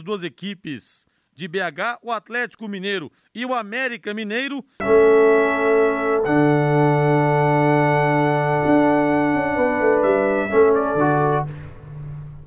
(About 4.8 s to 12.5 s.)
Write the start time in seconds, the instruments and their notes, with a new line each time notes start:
4.80 trombone C#4, horn A4, trumpet E5
4.87 tuba A3
6.24 tuba D3, trombone D4, trumpet F#5
8.65 tuba D4
9.34 tuba C#4
9.55 tuba B3, horn B4
9.80 tuba A3
10.02 tuba G3, trumpet E5
10.49 tuba A3, trombone C#4, horn A4
10.74 trumpet D5
10.94 tuba D3, trombone F#4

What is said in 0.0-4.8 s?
duas equipes de BH, o Atlético Mineiro e o América Mineiro,